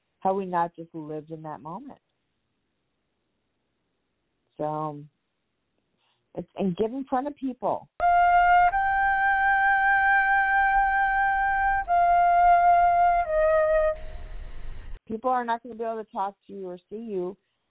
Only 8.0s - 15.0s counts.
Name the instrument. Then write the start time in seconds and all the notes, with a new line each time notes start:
flute
8.00 F5
8.71 G5
11.86 F5
13.25 D#5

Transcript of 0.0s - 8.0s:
had we not just lived in that moment. So, it's, and get in front of people.